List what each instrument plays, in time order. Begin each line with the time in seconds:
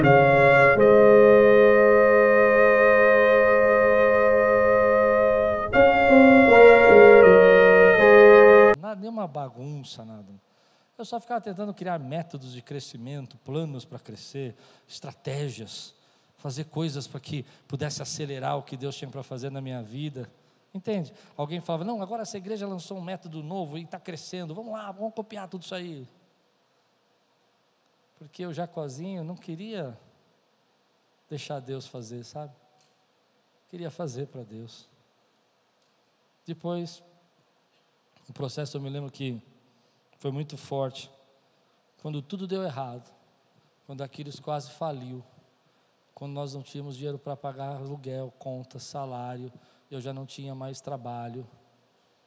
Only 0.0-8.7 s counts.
0.00 tuba C#3, trombone G#4, horn C#5, trumpet F5
0.75 tuba G#3, horn C5, trumpet D#5
5.72 tuba C#4, horn C#5, trumpet F5
6.08 tuba C4
6.47 tuba A#3, trombone A#4
6.89 tuba G#3
7.22 tuba F#3, trumpet D#5
7.97 tuba G#3, trombone G#4, horn C5